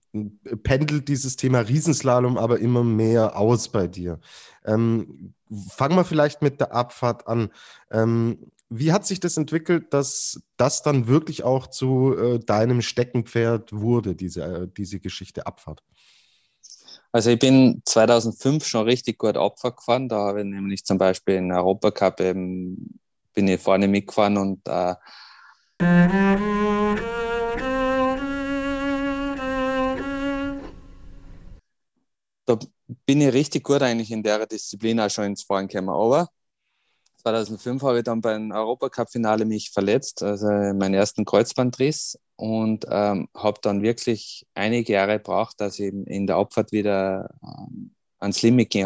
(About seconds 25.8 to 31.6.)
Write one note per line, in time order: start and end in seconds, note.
25.80 26.09 F3
26.09 26.37 G3
26.37 26.97 G#3
26.98 27.58 A#3
27.59 28.18 C4
28.18 29.37 C#4
29.37 29.97 C4
29.99 30.59 C#4